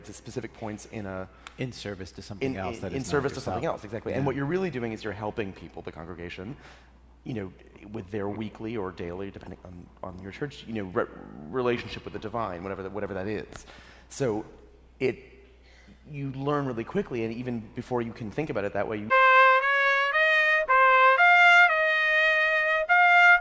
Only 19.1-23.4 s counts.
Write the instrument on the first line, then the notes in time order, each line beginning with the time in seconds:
trumpet
19.10 C5
19.60 C#5
20.12 D#5
20.68 C5
21.17 F5
21.68 D#5
22.88 F5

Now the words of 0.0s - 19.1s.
It's at specific points in a in service to something in, else. In, that in service to something else, exactly. Yeah. And what you're really doing is you're helping people, the congregation, you know, with their weekly or daily, depending on, on your church, you know, re- relationship with the divine, whatever that, whatever that is. So it you learn really quickly, and even before you can think about it that way, you